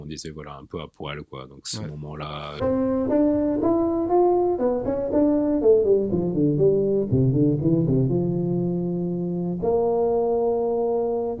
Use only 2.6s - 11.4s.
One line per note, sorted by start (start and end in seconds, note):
2.60 3.09 C4
3.09 3.59 D4
3.62 4.09 E4
4.09 4.58 F4
4.58 4.83 B3
4.85 5.10 C#4
5.12 5.61 D4
5.61 5.84 A3
5.84 6.09 G3
6.11 6.33 F3
6.33 6.57 D3
6.57 7.07 G3
7.11 7.32 C3
7.32 7.57 D3
7.61 7.86 E3
7.86 8.08 C3
8.08 9.58 F3
9.62 11.37 A#3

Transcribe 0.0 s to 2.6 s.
on disait, voilà, un peu à poil, quoi. Donc, ce moment-là,